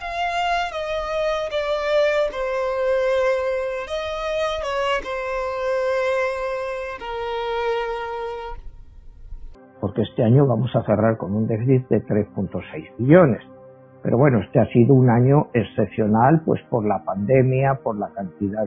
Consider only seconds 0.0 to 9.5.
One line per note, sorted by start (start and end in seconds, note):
0.00 0.72 F5
0.72 1.49 D#5
1.51 2.28 D5
2.31 3.87 C5
3.87 4.63 D#5
4.63 5.02 C#5
5.03 6.98 C5
6.99 8.55 A#4